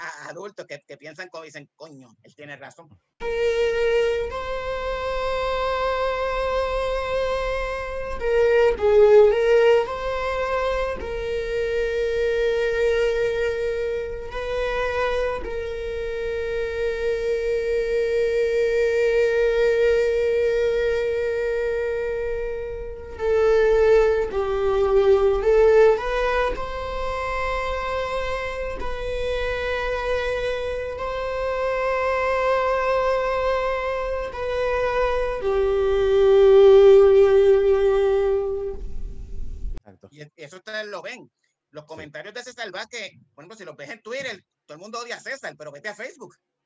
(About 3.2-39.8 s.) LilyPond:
\new Staff \with { instrumentName = "viola" } { \time 4/4 \tempo 4 = 54 ais'4 c''2.~ | c''8 ais'8 gis'8 ais'8 c''4 ais'4~ | ais'2 b'4 ais'4~ | ais'1~ |
ais'2 a'4 g'4 | a'8 b'8 c''2 b'4~ | b'4 c''2. | b'4 g'2. | }